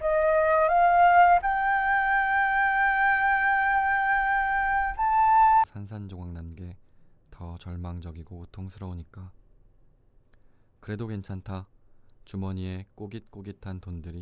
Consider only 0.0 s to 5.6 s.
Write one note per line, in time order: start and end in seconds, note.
0.00 0.68 D#5
0.68 1.39 F5
1.41 4.94 G5
4.96 5.64 A5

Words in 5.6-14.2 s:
산산조각 난게더 절망적이고 고통스러우니까. 그래도 괜찮다. 주머니에 꼬깃꼬깃한 돈들이